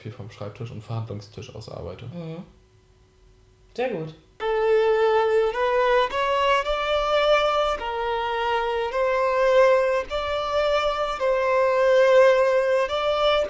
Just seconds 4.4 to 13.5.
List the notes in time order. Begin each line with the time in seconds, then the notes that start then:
4.40 A4
5.53 B4
6.11 C#5
6.64 D5
7.79 A#4
8.91 C5
10.09 D5
11.19 C5
12.88 D5